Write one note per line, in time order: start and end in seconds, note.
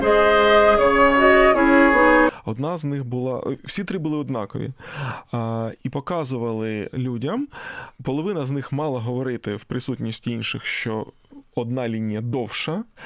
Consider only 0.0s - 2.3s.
0.00 0.77 G#3
0.00 1.16 G#4
0.00 0.77 C5
0.00 0.78 D#5
0.77 1.54 C#3
0.77 1.16 C#5
0.77 1.54 C#5
1.16 1.54 F#4
1.16 1.54 D#5
1.54 1.92 C#4
1.54 1.92 E4
1.54 2.29 G#4
1.54 2.29 C#5
1.92 2.29 B3
1.92 2.29 D#4